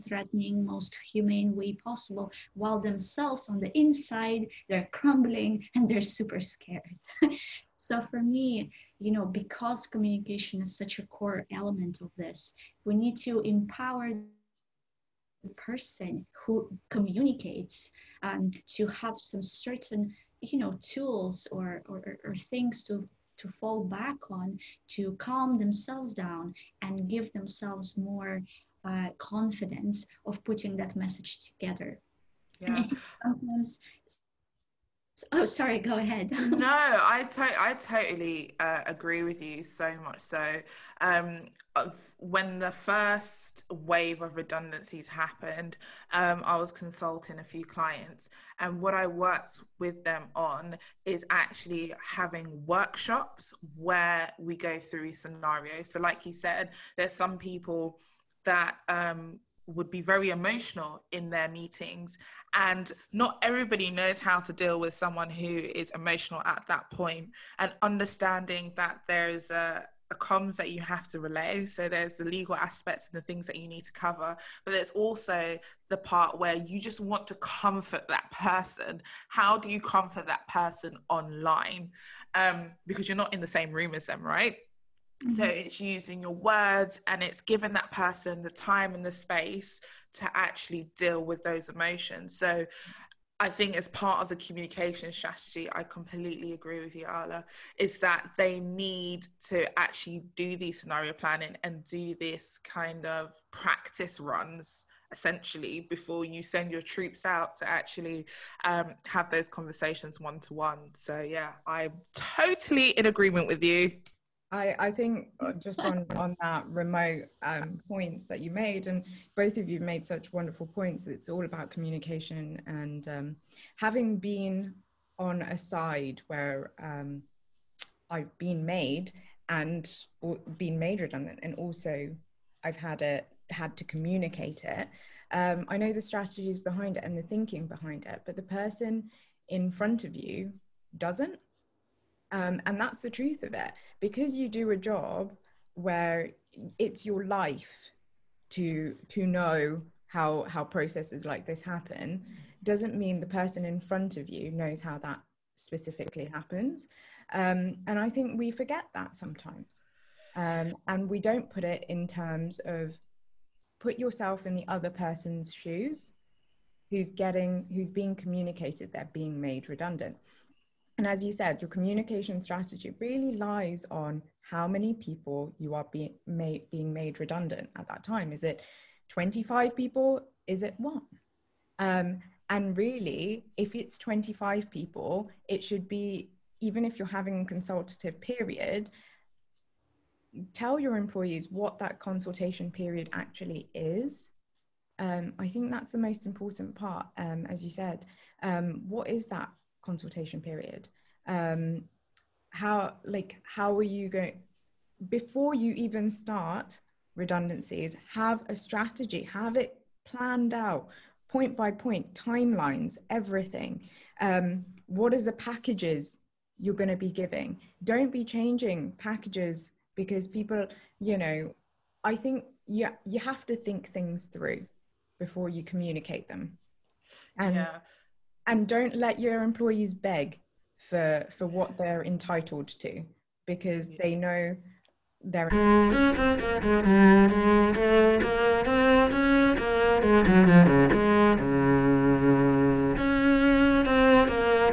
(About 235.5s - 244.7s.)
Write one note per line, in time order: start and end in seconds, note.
235.51 235.92 G#3
235.92 236.15 C#4
236.16 236.38 C4
236.39 236.62 A#3
236.62 236.83 G#3
236.83 237.29 G3
237.29 237.74 G#3
237.75 238.20 A3
238.22 238.65 A#3
238.65 239.10 C4
239.11 239.56 C#4
239.57 240.02 A#3
240.02 240.25 G#3
240.26 240.47 F#3
240.47 240.66 F3
240.66 240.89 C#3
240.93 241.38 G#3
241.39 242.96 C#3
242.97 243.85 C#4
243.85 244.28 C4
244.28 244.72 A#3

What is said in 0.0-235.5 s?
threatening, most humane way possible, while themselves on the inside, they're crumbling and they're super scared. so for me, you know, because communication is such a core element of this, we need to empower the person who communicates um, to have some certain you know tools or, or, or things to to fall back on to calm themselves down and give themselves more uh, confidence of putting that message together. Yeah. sometimes Oh, sorry. Go ahead. no, I to- I totally uh, agree with you so much. So, um, when the first wave of redundancies happened, um, I was consulting a few clients, and what I worked with them on is actually having workshops where we go through scenarios. So, like you said, there's some people that um, would be very emotional in their meetings. And not everybody knows how to deal with someone who is emotional at that point and understanding that there's a, a comms that you have to relay. So there's the legal aspects and the things that you need to cover but there's also the part where you just want to comfort that person. How do you comfort that person online? Um, because you're not in the same room as them right so mm-hmm. it's using your words and it's giving that person the time and the space to actually deal with those emotions. So I think as part of the communication strategy, I completely agree with you, Ala, is that they need to actually do the scenario planning and do this kind of practice runs essentially before you send your troops out to actually um, have those conversations one to one. So yeah, I'm totally in agreement with you. I, I think uh, just on, on that remote um, points that you made, and both of you made such wonderful points. It's all about communication and um, having been on a side where um, I've been made and been made redundant, and also I've had it had to communicate it. Um, I know the strategies behind it and the thinking behind it, but the person in front of you doesn't um, and that's the truth of it. Because you do a job where it's your life to to know how how processes like this happen doesn't mean the person in front of you knows how that specifically happens. Um, and i think we forget that sometimes. Um, and we don't put it in terms of put yourself in the other person's shoes who's getting who's being communicated they're being made redundant and as you said, your communication strategy really lies on how many people you are being made, being made redundant at that time. Is it 25 people? Is it one? Um, and really, if it's 25 people, it should be, even if you're having a consultative period, tell your employees what that consultation period actually is. Um, I think that's the most important part, um, as you said. Um, what is that consultation period. Um, how like how are you going before you even start redundancies have a strategy have it planned out point by point timelines everything. Um, what is the packages you're going to be giving? Don't be changing packages because people you know i think you, you have to think things through before you communicate them. And yeah and don't let your employees beg for for what they're entitled to because they know they're